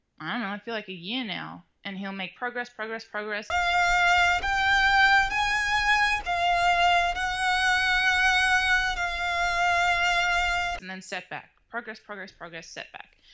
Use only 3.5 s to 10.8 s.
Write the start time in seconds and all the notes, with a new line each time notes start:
3.50 F5
4.42 G5
5.30 G#5
6.25 F5
7.14 F#5
8.95 F5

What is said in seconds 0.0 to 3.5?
I don't know, I feel like a year now, and he'll make progress, progress, progress,